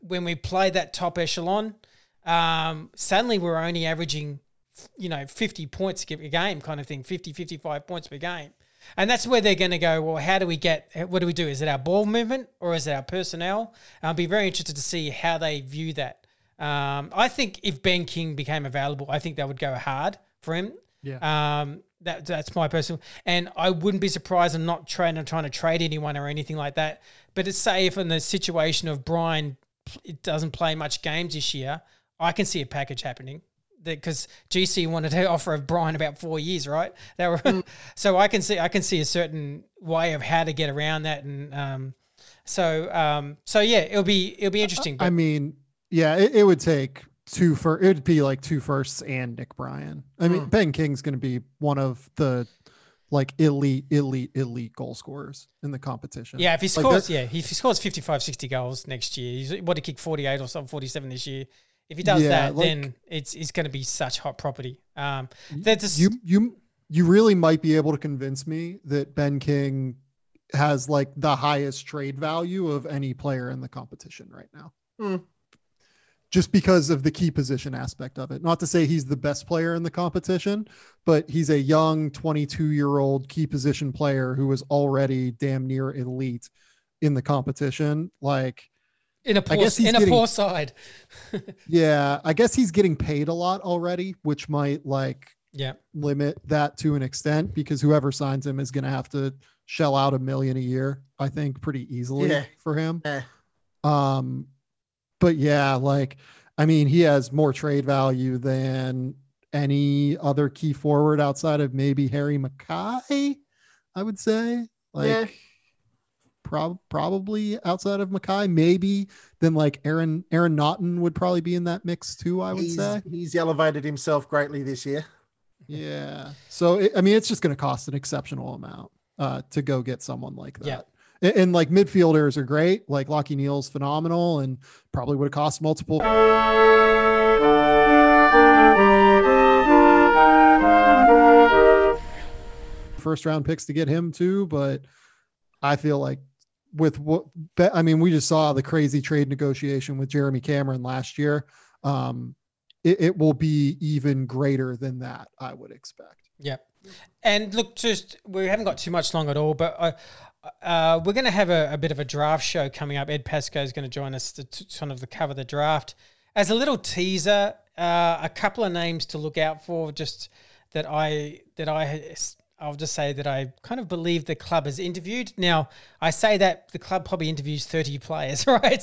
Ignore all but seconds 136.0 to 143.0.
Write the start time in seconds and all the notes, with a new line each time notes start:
136.00 A3 A4 C#5 E5
137.37 D3 D5 F#5
137.85 D4
138.30 A#3 D4 G5
138.54 A3
138.74 G3 G4 A#5
139.22 C4 D#5 A5
139.64 D4 F4 A#4
140.14 D#4 G5
140.59 G#3 C5 F5
140.83 D4
140.94 C4
141.06 A#3 D4 A#4
141.49 D#3 G4 D#5